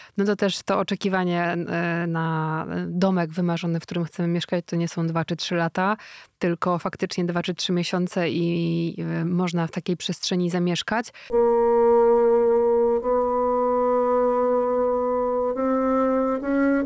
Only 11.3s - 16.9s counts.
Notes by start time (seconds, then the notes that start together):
11.30 A#3
13.01 B3
15.54 C4
16.41 C#4